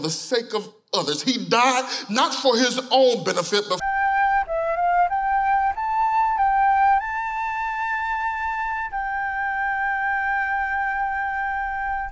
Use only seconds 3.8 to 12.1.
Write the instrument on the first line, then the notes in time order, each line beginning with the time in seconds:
flute
3.80 G5
4.47 E5
4.76 F5
5.09 G5
5.75 A5
6.38 G5
6.99 A5
8.91 G5